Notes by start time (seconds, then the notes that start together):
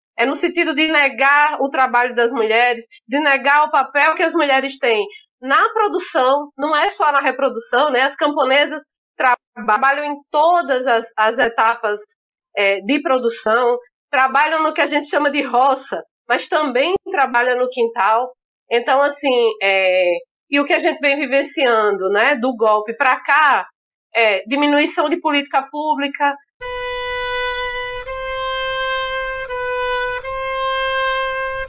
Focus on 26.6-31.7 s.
26.60 B4
28.06 C5
29.48 B4
30.23 C5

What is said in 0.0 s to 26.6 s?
É no sentido de negar o trabalho das mulheres, de negar o papel que as mulheres têm na produção, não é só na reprodução, né? As camponesas trabalham em todas as, as etapas é, de produção, trabalham no que a gente chama de roça, mas também trabalham no quintal. Então, assim, é, e o que a gente vem vivenciando, né, do golpe para cá, é diminuição de política pública,